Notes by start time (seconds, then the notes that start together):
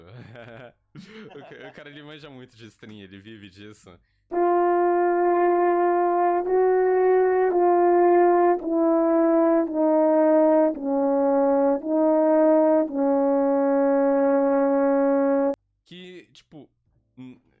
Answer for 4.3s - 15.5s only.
4.31 F4
6.45 F#4
7.51 F4
8.61 E4
9.66 D#4
10.74 C#4
11.80 D#4
12.87 C#4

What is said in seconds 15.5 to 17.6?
Que, tipo. hum,